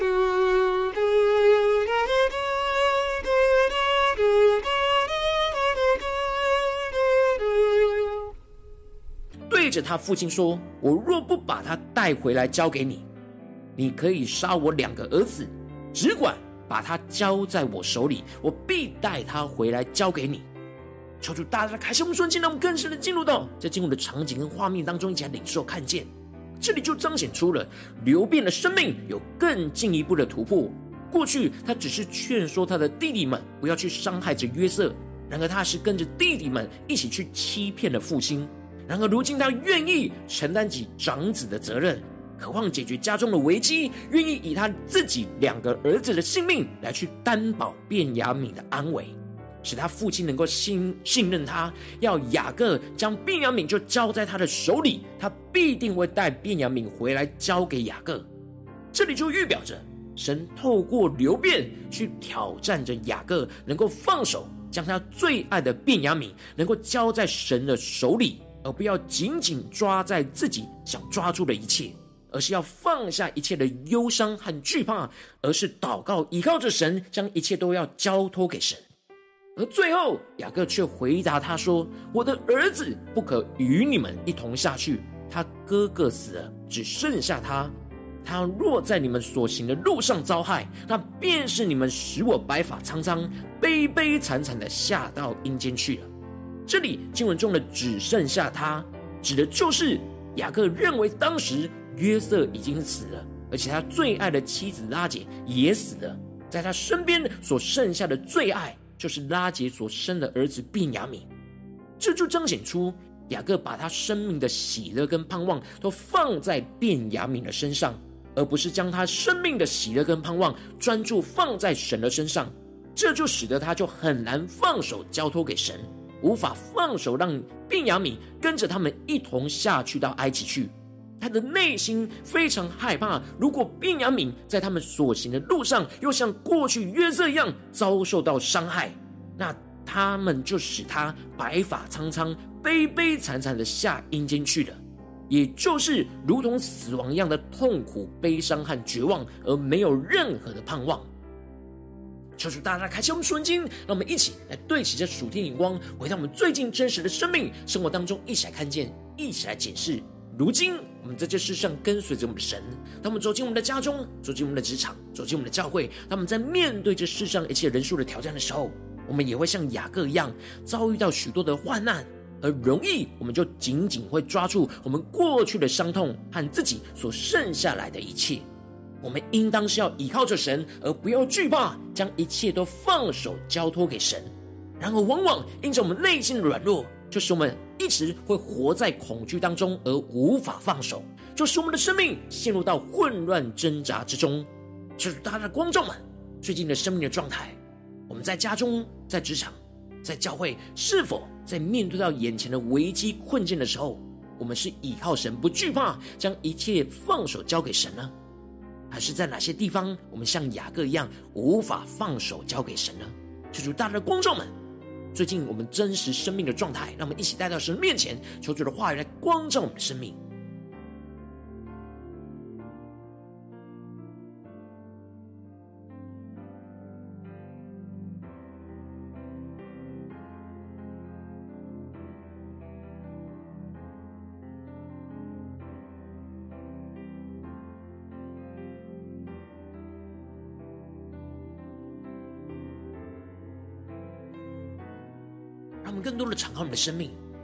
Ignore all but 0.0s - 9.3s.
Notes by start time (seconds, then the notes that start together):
0.00 F#4
0.95 G#4
1.86 A#4
2.06 C5
2.30 C#5
3.24 C5
3.70 C#5
4.16 G#4
4.63 C#5
5.07 D#5
5.53 C#5
5.75 C5
6.00 C#5
6.92 C5
7.38 G#4